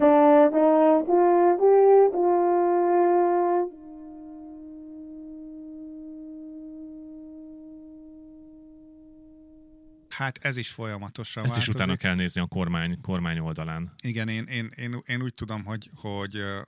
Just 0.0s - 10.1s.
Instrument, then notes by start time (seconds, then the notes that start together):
horn
0.00 D4
0.52 D#4
1.07 F4
1.59 G4
2.13 F4
3.70 D#4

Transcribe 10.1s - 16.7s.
Hát ez is folyamatosan Ezt változik. is utána kell nézni a kormány, kormány oldalán. Igen, én, én, én, én úgy tudom, hogy, hogy